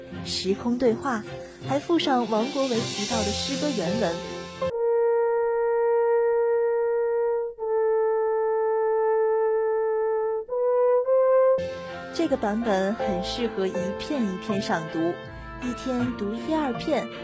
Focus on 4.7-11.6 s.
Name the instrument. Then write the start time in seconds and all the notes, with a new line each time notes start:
horn
4.70 A#4
7.57 A4
10.48 B4
11.04 C5